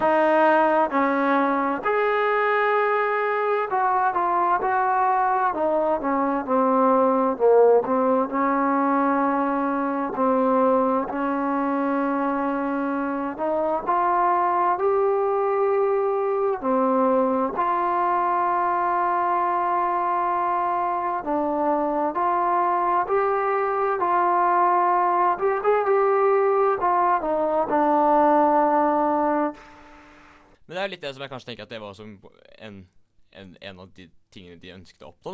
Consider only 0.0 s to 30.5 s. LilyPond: \new Staff \with { instrumentName = "trombone" } { \time 4/4 \tempo 4 = 65 dis'4 cis'4 gis'2 | fis'8 f'8 fis'4 dis'8 cis'8 c'4 | ais8 c'8 cis'2 c'4 | cis'2~ cis'8 dis'8 f'4 |
g'2 c'4 f'4~ | f'2. d'4 | f'4 g'4 f'4. g'16 gis'16 | g'4 f'8 dis'8 d'2 | }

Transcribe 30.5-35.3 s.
Men det er jo litt det som jeg kanskje tenker at det var en, en, en av de tingene de ønsket å oppnå.